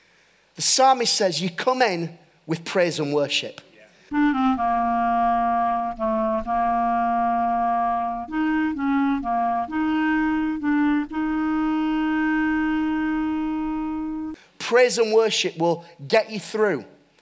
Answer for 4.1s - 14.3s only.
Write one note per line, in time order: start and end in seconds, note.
4.11 4.33 D4
4.33 4.56 C4
4.57 5.96 A#3
5.96 6.43 A3
6.45 8.28 A#3
8.28 8.74 D#4
8.74 9.21 C#4
9.21 9.67 A#3
9.68 10.59 D#4
10.59 11.05 D4
11.10 14.34 D#4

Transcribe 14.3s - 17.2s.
Praise and worship will get you through.